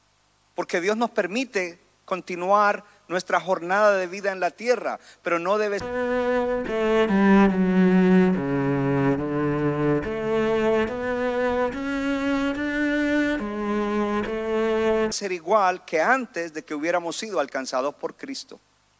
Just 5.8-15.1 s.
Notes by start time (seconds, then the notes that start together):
5.80 B3
6.67 A3
7.09 G3
7.50 F#3
8.36 C#3
9.18 D3
10.04 A3
10.87 B3
11.73 C#4
12.55 D4
13.39 G#3
14.25 A3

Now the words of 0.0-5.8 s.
porque Dios nos permite continuar nuestra jornada de vida en la tierra, pero no debe